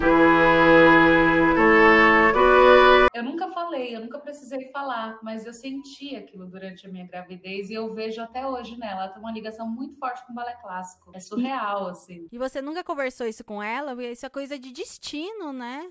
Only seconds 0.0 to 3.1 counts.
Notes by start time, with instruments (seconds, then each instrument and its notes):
0.00 bassoon E3, clarinet E4, oboe G#4, flute B4
1.55 bassoon A3, oboe A4, flute C#5
2.33 bassoon B3, clarinet F#4, oboe B4, flute D5